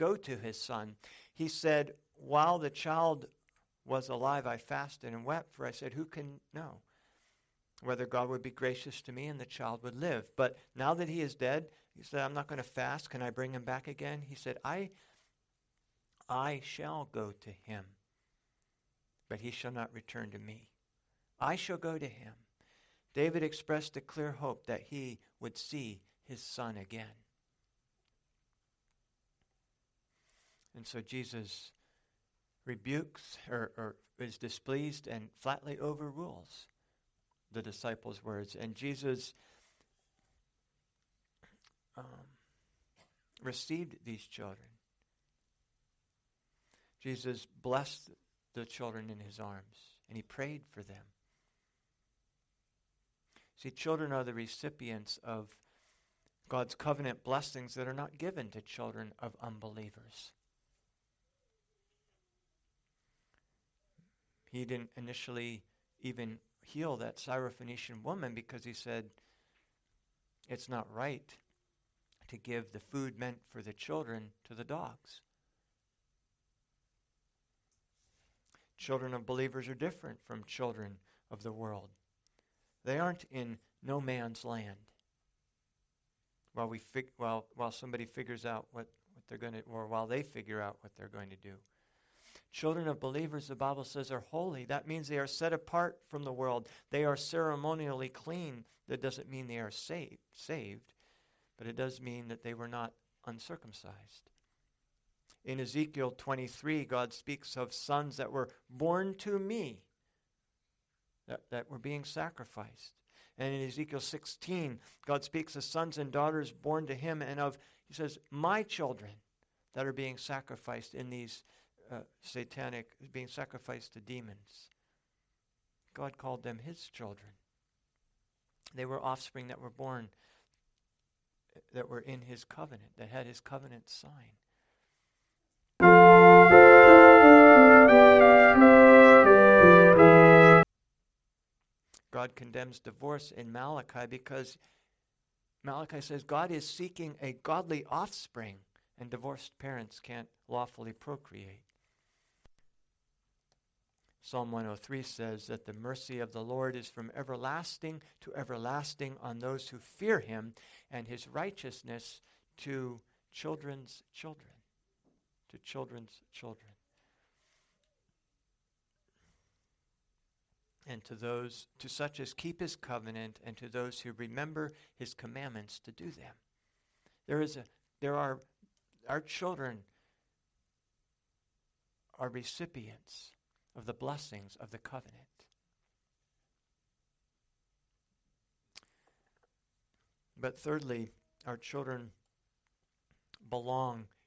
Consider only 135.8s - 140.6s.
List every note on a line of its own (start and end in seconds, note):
135.80 136.49 F3
135.80 136.50 F4
135.80 136.50 A4
135.80 137.88 F5
136.49 136.84 F4
136.49 137.87 A4
136.49 137.19 C5
136.86 137.20 E4
137.20 137.54 D4
137.20 138.57 D5
137.54 137.88 C4
137.88 138.55 B3
137.88 139.95 G4
137.88 138.20 G5
138.20 138.55 F5
138.55 139.23 C4
138.55 139.26 C5
138.55 139.25 E5
139.23 139.58 G3
139.23 140.63 B4
139.23 139.94 D5
139.60 139.94 F3
139.94 140.63 E3
139.94 140.63 G#4
139.94 140.63 E5